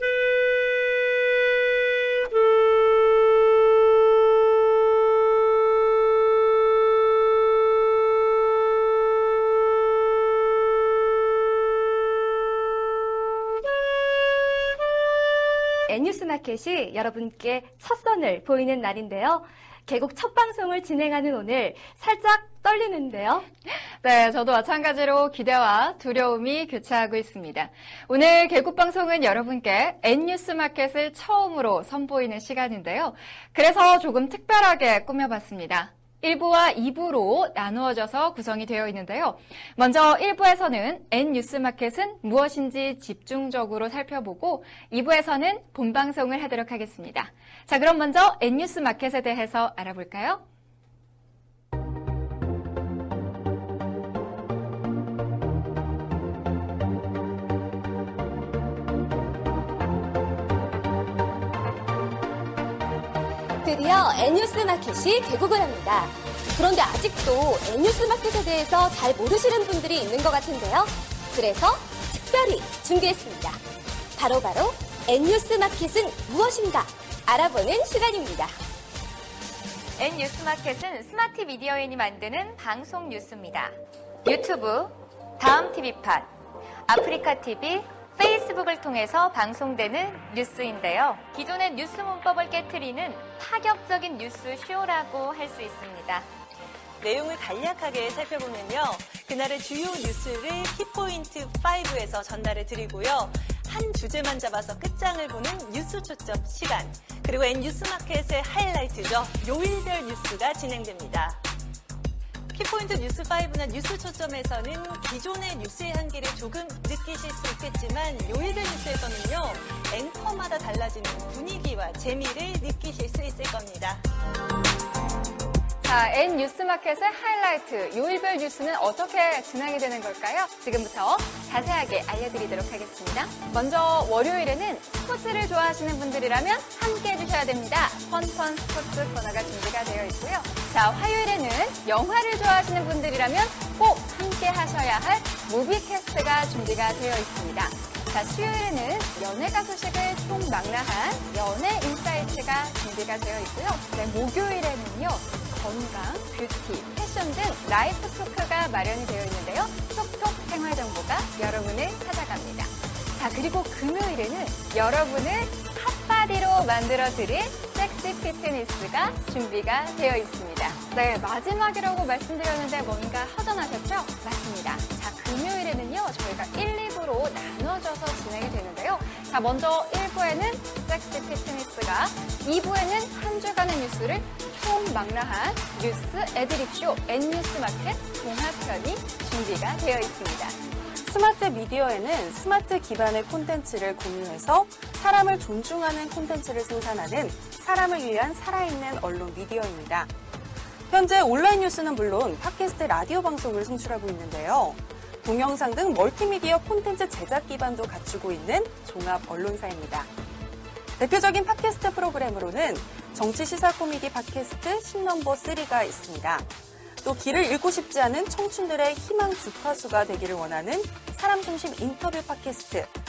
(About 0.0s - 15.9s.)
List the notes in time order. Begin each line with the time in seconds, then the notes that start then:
0.00 B4
2.31 A4
13.63 C#5
14.78 D5